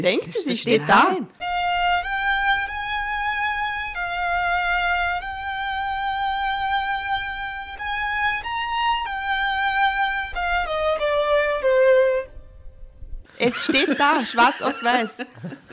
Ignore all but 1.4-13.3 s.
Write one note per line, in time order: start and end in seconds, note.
1.40 2.03 F5
2.03 2.67 G5
2.67 3.94 G#5
3.94 5.21 F5
5.21 7.76 G5
7.78 8.42 G#5
8.43 9.05 A#5
9.05 10.33 G5
10.34 10.66 F5
10.66 10.98 D#5
10.99 11.61 D5
11.61 12.25 C5